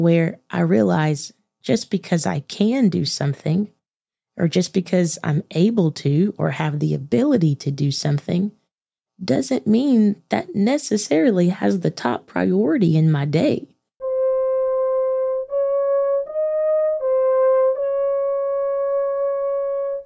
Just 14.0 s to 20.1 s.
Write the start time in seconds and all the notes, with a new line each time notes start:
14.00 C5
15.48 C#5
16.26 D#5
17.00 C5
17.75 C#5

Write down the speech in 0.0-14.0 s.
where I realize just because I can do something, or just because I'm able to or have the ability to do something, doesn't mean that necessarily has the top priority in my day